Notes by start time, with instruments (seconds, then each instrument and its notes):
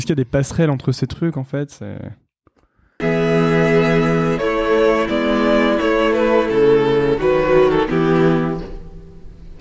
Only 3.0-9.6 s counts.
3.00 cello E3, viola B3, violin G#4 E5
4.38 cello A3, viola A3, violin E4 C#5
5.08 cello G#3, viola B3, violin D5
5.78 viola A3, cello A3, violin C#5
6.13 violin B4
6.49 cello C#3, violin A4
7.17 cello D#3, viola F#3, violin F#4 B4
7.70 violin A4
7.87 cello E3, viola B3, violin E4 G4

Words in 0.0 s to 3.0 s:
Est-ce qu'il y a des passerelles entre ces trucs en fait?